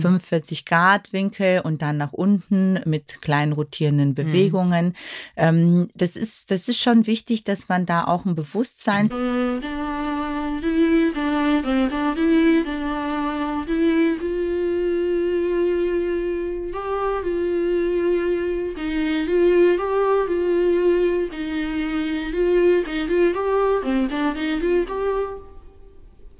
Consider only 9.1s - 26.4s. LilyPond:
\new Staff \with { instrumentName = "viola" } { \time 4/4 \tempo 4 = 118 b4 d'2 e'4 | d'4 c'8 d'8 e'4 d'4~ | d'4 e'4 f'2~ | f'2. g'4 |
f'2. dis'4 | f'4 g'4 f'2 | dis'2 f'4 dis'8 f'8 | g'4 c'8 d'8 dis'8 f'8 g'4 | }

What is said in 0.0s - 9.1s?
45 Grad Winkel und dann nach unten mit kleinen rotierenden mhm. Bewegungen. Mhm. Ähm, das ist, das ist schon wichtig, dass man da auch ein Bewusstsein mhm.